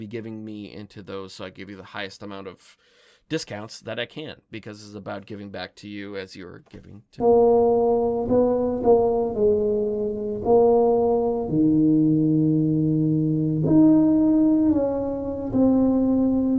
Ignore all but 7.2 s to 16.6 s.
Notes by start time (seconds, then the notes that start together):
7.20 A#3
8.29 B3
8.83 A#3
9.34 G#3
10.44 A#3
11.49 D#3
13.65 D#4
14.71 C#4
15.52 C4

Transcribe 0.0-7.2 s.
be giving me into those. So I give you the highest amount of discounts that I can because it's about giving back to you as you're giving to